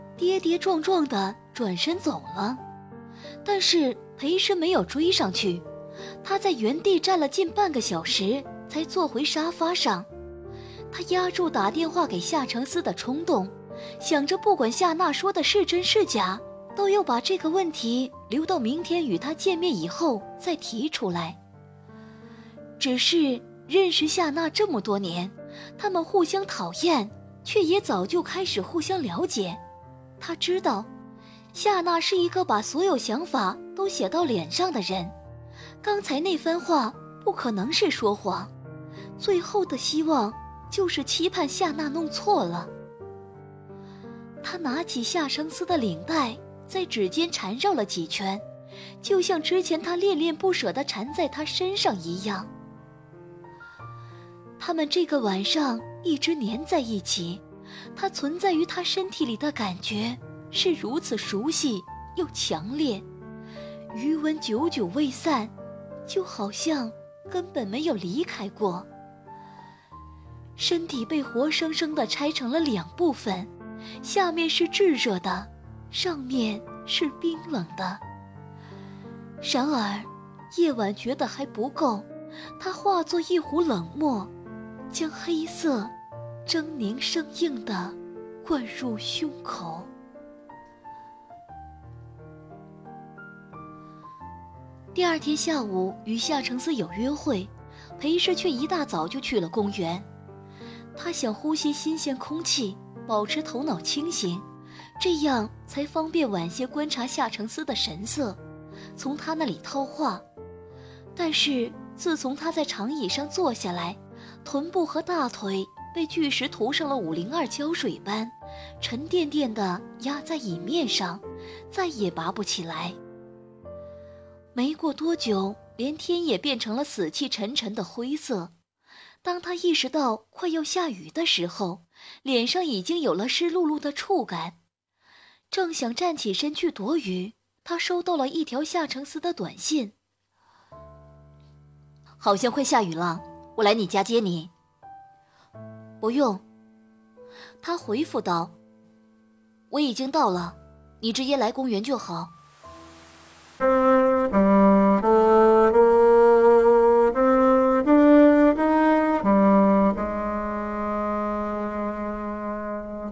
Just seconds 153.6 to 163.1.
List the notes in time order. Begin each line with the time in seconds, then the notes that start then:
153.60 C4
154.32 G3
155.01 A3
155.72 A#3
157.13 C4
157.84 D4
158.56 D#4
159.23 G3
159.95 G#3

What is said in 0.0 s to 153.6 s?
跌跌撞撞的转身走了。但是裴氏没有追上去。他在原地站了近半个小时，才坐回沙发上。他压住打电话给夏承思的冲动，想着不管夏娜说的是真是假，都要把这个问题留到明天与他见面以后再提出来。只是认识夏娜这么多年，他们互相讨厌，却也早就开始互相了解。他知道，夏娜是一个把所有想法都写到脸上的人，刚才那番话不可能是说谎。最后的希望就是期盼夏娜弄错了。他拿起夏承思的领带，在指尖缠绕了几圈，就像之前他恋恋不舍地缠在他身上一样。他们这个晚上一直粘在一起，他存在于他身体里的感觉是如此熟悉又强烈，余温久久未散，就好像根本没有离开过。身体被活生生的拆成了两部分，下面是炙热的，上面是冰冷的。然而，夜晚觉得还不够，它化作一壶冷漠。将黑色狰狞生硬的灌入胸口。第二天下午与夏承思有约会，裴氏却一大早就去了公园。他想呼吸新鲜空气，保持头脑清醒，这样才方便晚些观察夏承思的神色，从他那里套话。但是自从他在长椅上坐下来，臀部和大腿被巨石涂上了五零二胶水般，沉甸甸地压在椅面上，再也拔不起来。没过多久，连天也变成了死气沉沉的灰色。当他意识到快要下雨的时候，脸上已经有了湿漉漉的触感。正想站起身去躲雨，他收到了一条夏承思的短信：“好像快下雨了。”我来你家接你。不用，他回复道：“我已经到了，你直接来公园就好。”